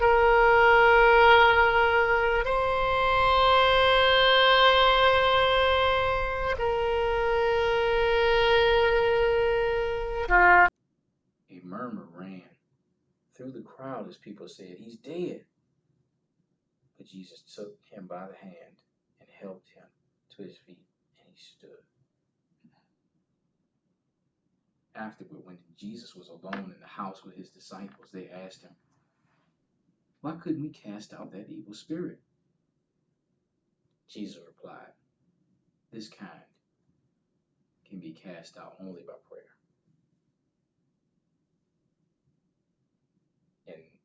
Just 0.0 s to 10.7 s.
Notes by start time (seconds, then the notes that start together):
0.00 A#4
2.44 C5
6.58 A#4
10.28 F4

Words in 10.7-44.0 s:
A murmur ran through the crowd as people said, He's dead. But Jesus took him by the hand and helped him to his feet, and he stood. Afterward, when Jesus was alone in the house with his disciples, they asked him, Why couldn't we cast out that evil spirit? Jesus replied, This kind can be cast out only by prayer. In